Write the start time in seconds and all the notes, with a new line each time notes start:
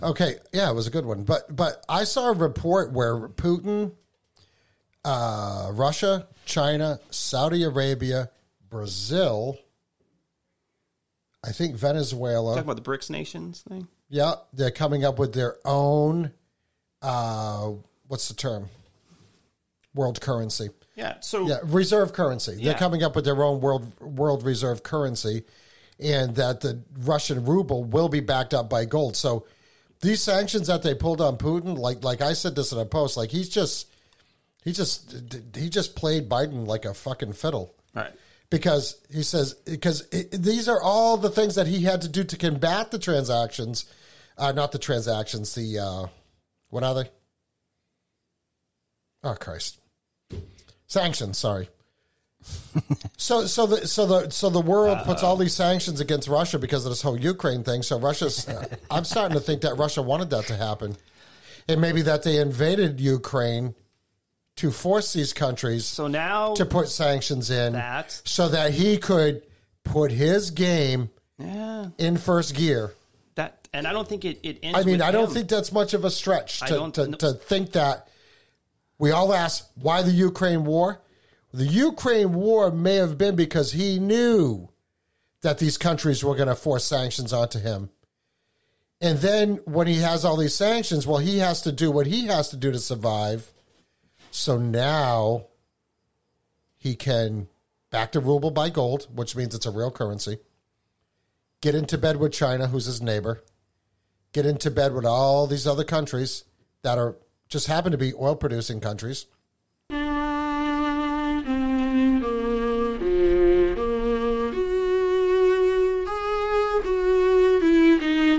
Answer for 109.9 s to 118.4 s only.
109.90 D4
111.45 C4
112.21 A#3
113.00 F3
113.76 A#3
114.53 F#4
116.06 G#4
116.84 F#4
117.61 E4
118.00 D#4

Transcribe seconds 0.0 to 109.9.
Okay, yeah, it was a good one. But but I saw a report where Putin, uh, Russia, China, Saudi Arabia, Brazil, I think Venezuela. Talking about the BRICS nations thing. Yeah, they're coming up with their own. Uh, what's the term? World currency. Yeah. So Yeah, reserve currency. They're coming up with their own world world reserve currency, and that the Russian ruble will be backed up by gold. So these sanctions that they pulled on Putin, like like I said this in a post, like he's just he just he just played Biden like a fucking fiddle right. because he says because it, these are all the things that he had to do to combat the transactions Uh, not the transactions. The uh, what are they? Oh Christ! Sanctions. Sorry. so so the so the so the world puts all these sanctions against Russia because of this whole Ukraine thing. So Russia's. I'm starting to think that Russia wanted that to happen, and maybe that they invaded Ukraine to force these countries So now, to put sanctions in That's- so that he could put his game yeah, in first gear. that, and I don't think it, it ends. I mean, I don't him. think that's much of a stretch to, to, no. to think that we all ask why the Ukraine war. The Ukraine war may have been because he knew that these countries were going to force sanctions onto him. And then when he has all these sanctions, well, he has to do what he has to do to survive. So now he can back to ruble by gold, which means it's a real currency. Get into bed with China, who's his neighbor. Get into bed with all these other countries that are just happen to be oil producing countries